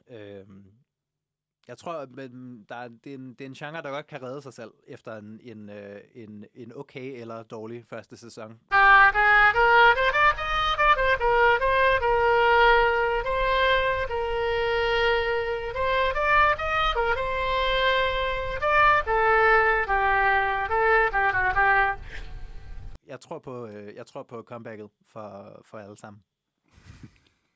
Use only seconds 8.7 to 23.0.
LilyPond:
\new Staff \with { instrumentName = "oboe" } { \time 4/4 \tempo 4 = 145 g'4 gis'4 ais'4 c''8 d''8 | dis''4 d''8 c''8 ais'4 c''4 | ais'2. c''4~ | c''4 ais'2.~ |
ais'4 c''4 d''4 dis''4 | ais'8 c''2.~ c''8 | d''4 a'2 g'4~ | g'4 a'4 g'8 fis'8 g'4 | }